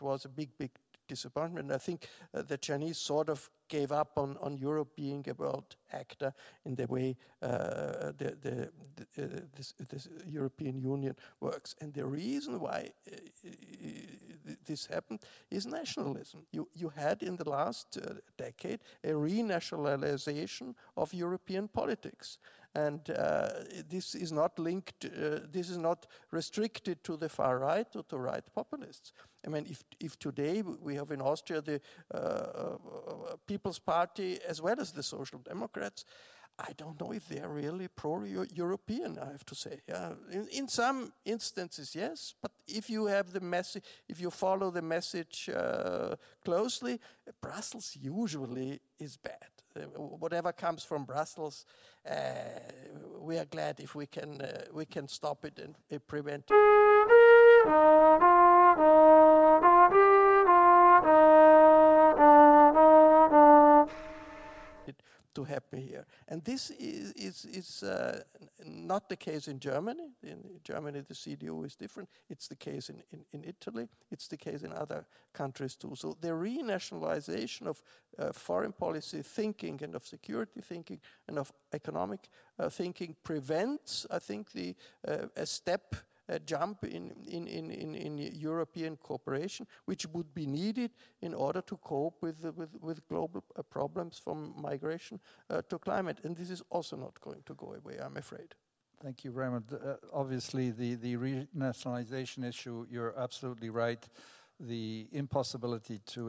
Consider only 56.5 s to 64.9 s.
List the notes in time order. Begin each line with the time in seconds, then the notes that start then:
56.50 G#4
57.08 A#4
57.65 D#4
58.20 F4
58.77 D#4
59.62 F4
59.90 G4
60.46 F4
61.03 D#4
62.17 D4
62.73 D#4
63.30 D4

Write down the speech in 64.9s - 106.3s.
it to happen here. And this is is, is not the case in Germany. In Germany, the CDU is different. It's the case in, in, in Italy. It's the case in other countries too. So the renationalization of foreign policy thinking and of security thinking and of economic thinking prevents, I think, the a step a jump in, in, in, in, in European cooperation, which would be needed in order to cope with, with, with global uh, problems from migration uh, to climate. And this is also not going to go away, I'm afraid. Thank you, Raimund. Uh, obviously, the, the renationalization issue, you're absolutely right. The impossibility to